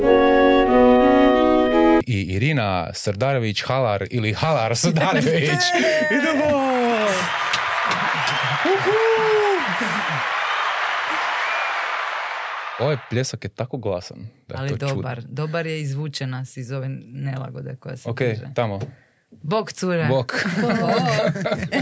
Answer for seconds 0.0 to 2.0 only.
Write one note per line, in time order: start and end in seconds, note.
0.00 0.69 A#3
0.00 0.66 C#4
0.00 1.69 F#4
0.00 0.67 C#5
0.66 1.00 B3
0.66 2.01 B3
0.66 2.01 D#5
1.00 1.34 C#4
1.34 1.67 D#4
1.69 2.01 E4
1.69 2.01 G#4